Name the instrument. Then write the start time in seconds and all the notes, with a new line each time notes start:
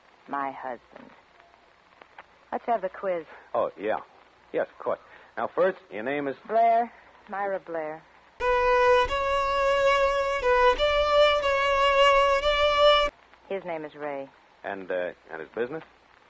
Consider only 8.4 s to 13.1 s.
violin
8.40 B4
9.08 C#5
10.42 B4
10.78 D5
11.41 C#5
12.41 D5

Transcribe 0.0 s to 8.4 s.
My husband. Let's have the quiz. Oh, yeah. Yes, of course. Now, first, your name is Blair, Myra Blair.